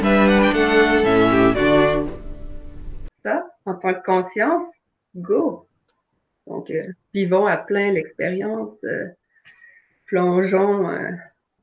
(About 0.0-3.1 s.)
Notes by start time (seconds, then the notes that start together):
0.00 G3 D4 B4 E5
0.27 F#5
0.42 G5
0.52 A3 A4 F#5
1.03 A2 C#4 E5
1.30 G4
1.54 D3 D4 F#4 D5